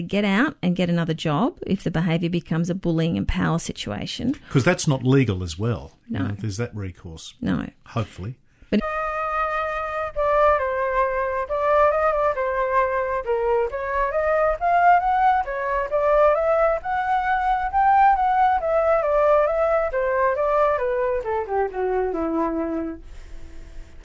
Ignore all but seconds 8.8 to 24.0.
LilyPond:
\new Staff \with { instrumentName = "flute" } { \time 4/4 \tempo 4 = 135 dis''2. d''4 | c''2 d''4 dis''8 d''8 | c''2 ais'4 cis''4 | dis''4 f''4 fis''4 cis''4 |
d''4 e''4 fis''2 | g''4 fis''4 e''4 d''4 | e''4 c''4 d''4 b'4 | a'8 g'8 fis'4 e'2 | }